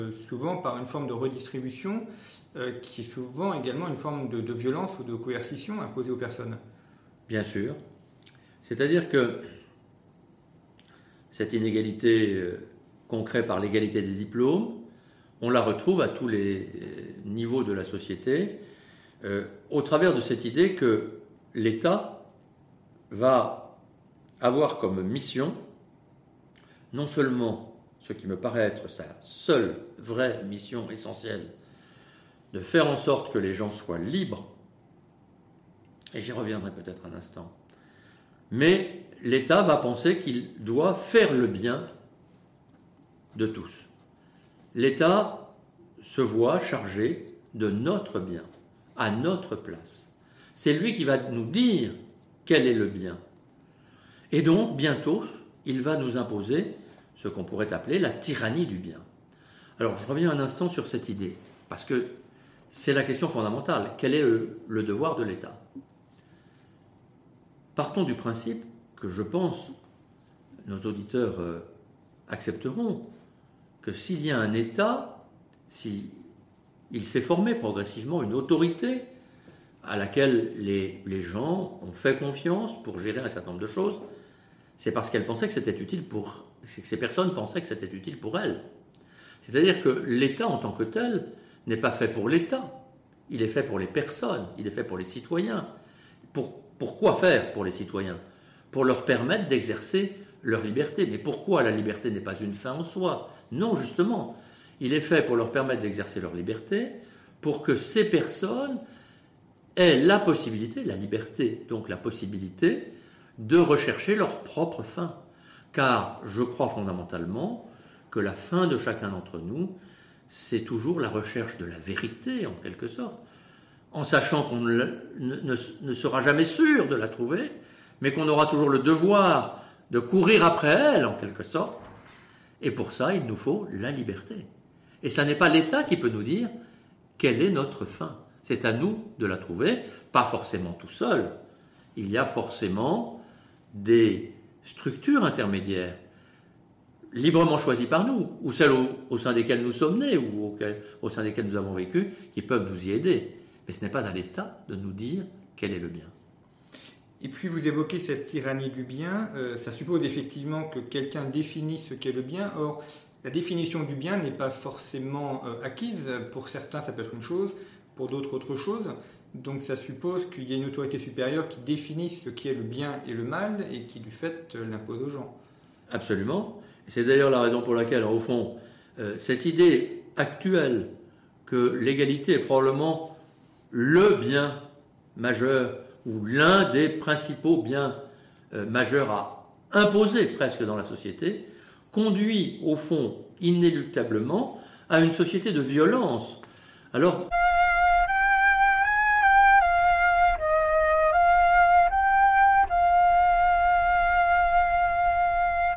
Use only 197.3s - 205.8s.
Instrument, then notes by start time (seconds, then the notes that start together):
flute
197.30 F5
198.07 G5
198.84 G#5
199.22 G5
199.60 F5
200.38 D#5
201.12 F5
201.89 G5
202.69 F5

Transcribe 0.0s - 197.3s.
souvent par une forme de redistribution qui est souvent également une forme de, violence ou de coercition imposée aux personnes. Bien sûr. C'est-à-dire que cette inégalité qu'on crée par l'égalité des diplômes, on la retrouve à tous les niveaux de la société, au travers de cette idée que l'État va avoir comme mission non seulement ce qui me paraît être sa seule vraie mission essentielle, de faire en sorte que les gens soient libres, et j'y reviendrai peut-être un instant, mais l'État va penser qu'il doit faire le bien de tous. L'État se voit chargé de notre bien, à notre place. C'est lui qui va nous dire quel est le bien. Et donc, bientôt, il va nous imposer ce qu'on pourrait appeler la tyrannie du bien. Alors, je reviens un instant sur cette idée, parce que c'est la question fondamentale. Quel est le, devoir de l'État? Partons du principe que je pense nos auditeurs euh, accepteront que s'il y a un État, si il s'est formé progressivement une autorité à laquelle les, les, gens ont fait confiance pour gérer un certain nombre de choses, c'est parce qu'elles pensaient que c'était utile pour, ces personnes pensaient que c'était utile pour elles. C'est-à-dire que l'État en tant que tel n'est pas fait pour l'État, il est fait pour les personnes, il est fait pour les citoyens. Pour, pourquoi faire pour les citoyens? Pour leur permettre d'exercer leur liberté. Mais pourquoi la liberté n'est pas une fin en soi? Non, justement, il est fait pour leur permettre d'exercer leur liberté, pour que ces personnes aient la possibilité, la liberté, donc la possibilité, de rechercher leur propre fin. Car je crois fondamentalement que la fin de chacun d'entre nous, c'est toujours la recherche de la vérité, en quelque sorte, en sachant qu'on ne, sera jamais sûr de la trouver, mais qu'on aura toujours le devoir de courir après elle, en quelque sorte. Et pour ça, il nous faut la liberté. Et ça n'est pas l'État qui peut nous dire quelle est notre fin. C'est à nous de la trouver, pas forcément tout seul. Il y a forcément des structures intermédiaires, librement choisies par nous, ou celles au, sein desquelles nous sommes nés, ou au sein desquelles nous avons vécu, qui peuvent nous y aider. Mais ce n'est pas à l'État de nous dire quel est le bien. Et puis vous évoquez cette tyrannie du bien, euh, ça suppose effectivement que quelqu'un définisse ce qu'est le bien. Or, la définition du bien n'est pas forcément euh, acquise. Pour certains, ça peut être une chose, pour d'autres, autre chose. Donc ça suppose qu'il y a une autorité supérieure qui définisse ce qui est le bien et le mal et qui, du fait, l'impose aux gens. Absolument. C'est d'ailleurs la raison pour laquelle, au fond, euh, cette idée actuelle que l'égalité est probablement le bien majeur ou l'un des principaux biens euh, majeurs à imposer presque dans la société, conduit au fond inéluctablement à une société de violence. Alors,